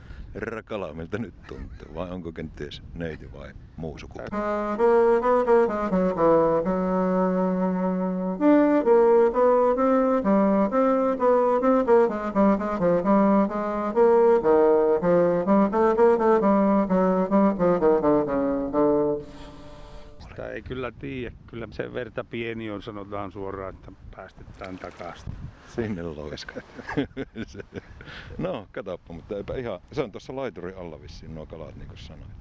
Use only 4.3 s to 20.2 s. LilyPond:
\new Staff \with { instrumentName = "bassoon" } { \time 4/4 \tempo 4 = 129 gis4 ais4 b8 ais8 gis8 fis8 | e4 fis2.~ | fis8. d'4 ais4 b4 c'16~ | c'8. g4 c'4 b4 c'16~ |
c'16 ais8 gis8 g8 gis8 f8 g4 gis16~ | gis8. ais4 dis4~ dis16 f4 | g8 a8 ais8 a8 g4 fis4 | g8 f8 dis8 d8 cis4 d4 | }